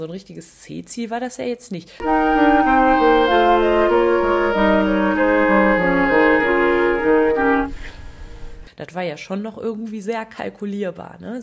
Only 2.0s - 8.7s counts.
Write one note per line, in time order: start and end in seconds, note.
2.00 2.34 D#4
2.00 3.27 D#4
2.00 2.62 A#4
2.00 3.26 G5
2.34 2.64 D4
2.64 2.95 C4
2.64 3.90 C5
2.99 3.29 A#3
3.26 3.88 A3
3.26 4.52 F4
3.26 3.58 F5
3.59 3.90 D#5
3.88 4.19 A#3
3.88 5.15 A#4
3.88 4.51 C#5
4.22 4.53 G#3
4.51 5.14 G3
4.51 5.79 D#4
4.51 4.83 D#5
4.85 5.16 C#5
5.14 5.46 G#3
5.14 7.34 G#4
5.14 5.79 C5
5.47 5.76 G3
5.76 6.07 F3
5.76 6.11 C#4
5.76 6.07 C#5
6.07 6.40 D#3
6.07 6.42 D#4
6.07 6.38 C5
6.38 7.02 C#3
6.38 6.99 F4
6.38 7.63 A#4
6.99 7.65 D#3
6.99 7.30 D#4
7.35 7.67 C#4
7.35 7.66 G4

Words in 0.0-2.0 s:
So ein richtiges C-Ziel war das ja jetzt nicht.